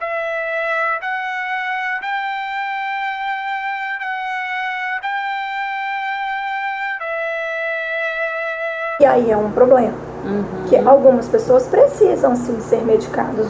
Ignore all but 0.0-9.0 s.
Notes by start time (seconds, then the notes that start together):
0.00 E5
1.01 F#5
2.01 G5
4.00 F#5
5.02 G5
7.00 E5